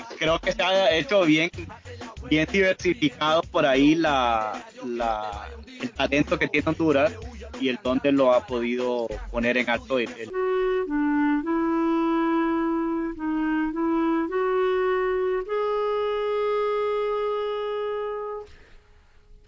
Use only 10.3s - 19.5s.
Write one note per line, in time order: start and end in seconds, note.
10.30 10.86 F#4
10.86 11.42 D4
11.42 13.14 E4
13.15 13.72 D#4
13.72 14.28 E4
14.28 15.42 F#4
15.45 18.45 G#4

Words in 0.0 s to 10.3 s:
creo que se ha hecho bien, bien diversificado por ahí la, la, el talento que tiene Honduras y el donde lo ha podido poner en alto el,